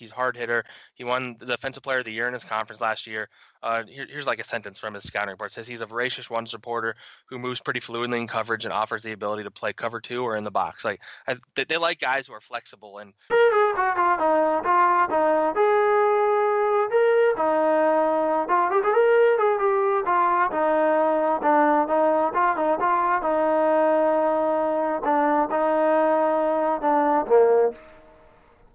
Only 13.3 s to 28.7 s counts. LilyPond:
\new Staff \with { instrumentName = "trombone" } { \time 4/4 \tempo 4 = 133 ais'8 gis'8 fis'8 f'8 dis'4 f'4 | dis'4 gis'2. | ais'4 dis'2~ dis'8 f'8 | g'16 gis'16 ais'4 gis'8 g'4 f'4 |
dis'2 d'4 dis'4 | f'8 dis'8 f'4 dis'2~ | dis'2 d'4 dis'4~ | dis'2 d'4 ais4 | }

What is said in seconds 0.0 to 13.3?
He's hard hitter. He won the defensive player of the year in his conference last year. Uh, here, here's like a sentence from his scouting report. It says he's a voracious one supporter who moves pretty fluidly in coverage and offers the ability to play cover two or in the box. Like I, they, they like guys who are flexible and